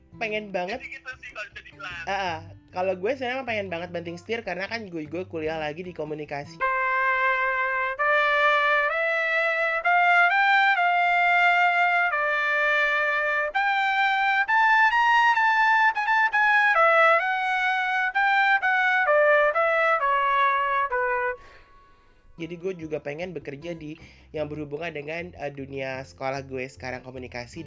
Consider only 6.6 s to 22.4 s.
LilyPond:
\new Staff \with { instrumentName = "trumpet" } { \time 4/4 \tempo 4 = 130 c''2. d''4~ | d''4 e''2 f''4 | g''4 f''2. | d''2. g''4~ |
g''4 a''4 ais''4 a''4~ | a''16 gis''16 a''8 gis''4 e''4 fis''4~ | fis''4 g''4 fis''4 d''4 | e''4 cis''2 b'4 | }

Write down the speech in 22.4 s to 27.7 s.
jadi gue juga pengen bekerja di yang berhubungan dengan eh, dunia sekolah gue sekarang komunikasi.